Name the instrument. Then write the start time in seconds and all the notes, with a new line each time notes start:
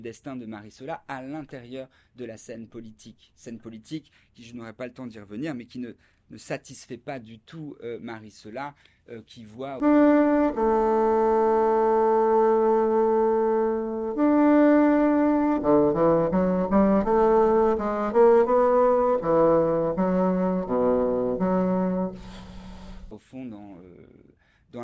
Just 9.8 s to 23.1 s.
bassoon
9.80 D4
10.55 A3
14.15 D4
15.62 D3
15.93 E3
16.31 F#3
16.70 G3
17.04 A3
17.77 G#3
18.12 A#3
18.45 B3
19.21 E3
19.96 F#3
20.66 B2
21.39 F#3